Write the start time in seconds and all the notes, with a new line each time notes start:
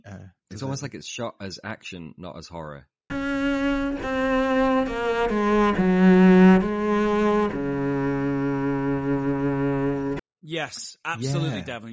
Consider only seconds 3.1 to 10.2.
3.10 C#4
4.02 C4
4.86 A#3
5.29 G#3
5.77 F#3
6.61 G#3
7.52 C#3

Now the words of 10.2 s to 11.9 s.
Yes, absolutely, Yeah. Devon.